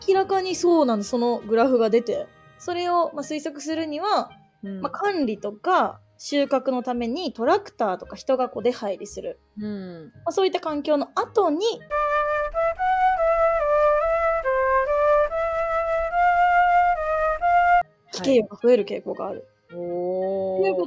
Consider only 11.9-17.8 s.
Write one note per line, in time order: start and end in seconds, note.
11.90 12.50 D5
12.53 12.75 E5
12.76 13.17 F#5
13.17 13.59 E5
13.59 14.00 D5
14.00 14.42 E5
14.43 14.86 C5
14.86 15.28 D5
15.29 16.10 E5
16.10 16.95 F5
16.95 17.37 D#5
17.40 17.82 F5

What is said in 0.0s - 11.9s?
明らかにそうなんですそのグラフが出てそれをまあ推測するには、うんまあ、管理とか収穫のためにトラクターとか人がこう出入りする、うん。まあ、そういった環境の後に